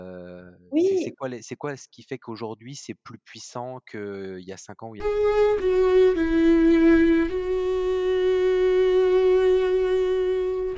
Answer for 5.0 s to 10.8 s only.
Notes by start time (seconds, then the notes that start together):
5.00 G#4
5.59 F#4
6.15 E4
7.29 F#4